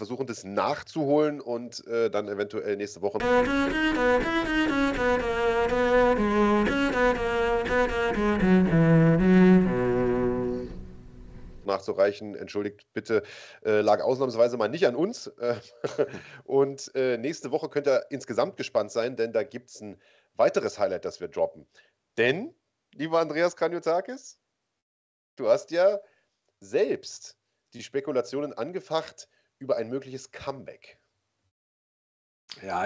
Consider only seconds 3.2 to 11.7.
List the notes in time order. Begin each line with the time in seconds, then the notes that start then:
3.20 B3
3.45 C#4
3.71 D#4
3.95 B3
4.23 E4
4.46 D#4
4.69 C#4
4.96 B3
5.20 A#3
5.69 B3
6.16 G#3
6.68 C#4
6.93 B3
7.15 A#3
7.68 B3
7.89 A#3
8.15 G#3
8.41 F#3
8.70 E3
9.18 F#3
9.65 B2